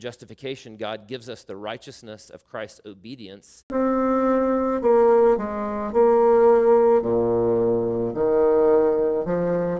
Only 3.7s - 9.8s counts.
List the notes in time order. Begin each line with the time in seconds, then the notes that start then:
3.70 C4
4.81 A#3
5.37 G#3
5.92 A#3
7.01 A#2
8.13 D#3
9.25 F3